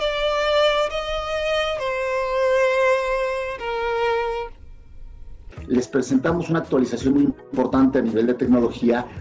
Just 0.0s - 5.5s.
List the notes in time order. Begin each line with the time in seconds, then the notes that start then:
0.00 D5
0.90 D#5
1.79 C5
3.59 A#4